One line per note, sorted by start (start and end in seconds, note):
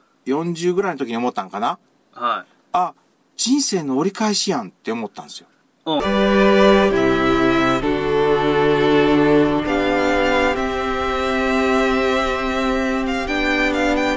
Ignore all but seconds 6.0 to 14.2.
6.00 6.90 G3
6.00 7.81 G4
6.00 6.91 B4
6.00 6.91 D5
6.90 7.81 C3
6.90 7.82 E4
6.90 7.81 E5
7.81 9.63 D3
7.81 10.54 D4
7.81 9.65 F#4
7.81 9.63 A4
9.65 10.56 B3
9.65 14.17 G4
9.65 10.55 F5
10.54 13.26 C4
10.54 13.27 C4
10.54 13.05 E5
13.06 13.27 F5
13.27 14.17 B3
13.27 14.17 D4
13.27 13.72 G5
13.73 13.95 F5
13.95 14.17 G5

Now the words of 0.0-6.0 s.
40ぐらいの時に思ったんかな？はい。あ、人生の折り返しやんって思ったんですよ。